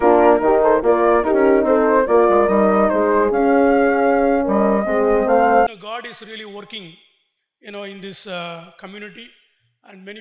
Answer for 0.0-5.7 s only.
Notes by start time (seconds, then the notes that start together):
0.00 A#3 D4 F4 A#4
0.40 D#3 D#4 G4
0.62 A4 C5
0.82 A#3 F4 A#4 D5
1.22 D#4 G4 A#4
1.32 C#4
1.63 C4 A4 C5
2.06 A#3 F4 A#4 D5
2.29 G#3
2.47 G3 D#4 D#5
2.89 G#3 G#4 C5
3.30 C#4 F5
4.44 G3 A#4 D#5
4.84 G#3 C4 G#4
5.25 A3 C5 F5